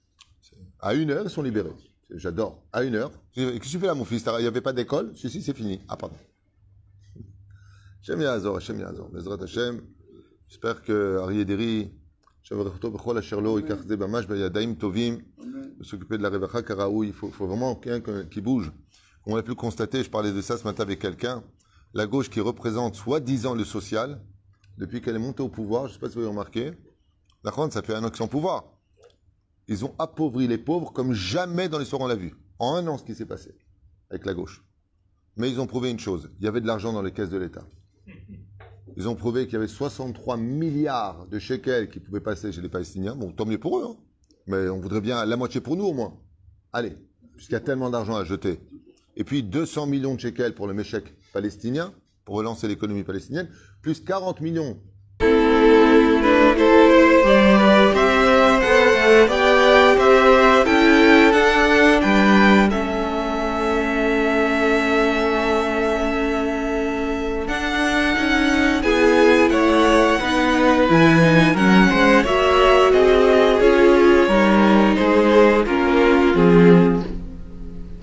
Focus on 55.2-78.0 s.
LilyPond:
<<
  \new Staff \with { instrumentName = "violin" } { \time 4/4 \tempo 4 = 88 a'4. b'8 c''4 d''4 | e''4 fis''4 g''4 e''4 | g''4 fis''4 g''4 e''4~ | e''1~ |
e''2 fis''2 | gis''4 fis''2 gis''4 | fis''4 e''4 dis''4 cis''4~ | cis''4 c''4 ais'4 gis'4 | }
  \new Staff \with { instrumentName = "violin" } { \time 4/4 e'2 a'8 c''4 b'8 | c''2 d''4 c''4 | a'2 b'4 a'4~ | a'1~ |
a'1 | gis'4 cis''4 b'2 | ais'8 c''8 cis''4 gis'2 | ais'4 gis'4 f'2 | }
  \new Staff \with { instrumentName = "viola" } { \time 4/4 c'4. d'8 e'4 g'4~ | g'4 a'4 g'2 | e'4 d'2 cis'4~ | cis'1~ |
cis'2 d'4 dis'4 | e'2 dis'4 e'8 dis'8 | cis'4 fis'2 f'4 | dis'2 cis'4 c'4 | }
  \new Staff \with { instrumentName = "cello" } { \time 4/4 a2. g4 | c'4 b8 a8 b4 c'4 | cis'4 d'4 g4 a4~ | a1~ |
a2 d'4 cis'4 | b4 a4 b4 e4 | fis8 gis8 ais4 c'4 cis'4 | g4 gis4 ais4 f4 | }
>>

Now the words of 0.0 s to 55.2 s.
À une heure, ils sont libérés. J'adore. À une heure. Qu'est-ce que tu fais là, mon fils? Il n'y avait pas d'école? Si, si, c'est fini. Ah, pardon. Hashem Yazor, Hashem Yazor. Bezrat Hashem. J'espère que Arié Deri, Shavarachoto Bechol Asherlo, Ikach Ze Bamash, Bayadaim Tovim, s'occuper de la Revacha Karaoui. Il faut, faut vraiment quelqu'un qui bouge. On a pu constater, je parlais de ça ce matin avec quelqu'un. La gauche qui représente soi-disant le social, depuis qu'elle est montée au pouvoir, je sais pas si vous avez remarqué, la France, ça fait un an qu'ils pouvoir. Ils ont appauvri les pauvres comme jamais dans l'histoire on l'a vu. En un an, ce qui s'est passé avec la gauche. Mais ils ont prouvé une chose. Il y avait de l'argent dans les caisses de l'État. Ils ont prouvé qu'il y avait 63 milliards de shekels qui pouvaient passer chez les Palestiniens. Bon, tant mieux pour eux, hein. mais on voudrait bien la moitié pour nous au moins. Allez, puisqu'il y a tellement d'argent à jeter. Et puis 200 millions de shekels pour le méchec palestinien, pour relancer l'économie palestinienne, plus 40 millions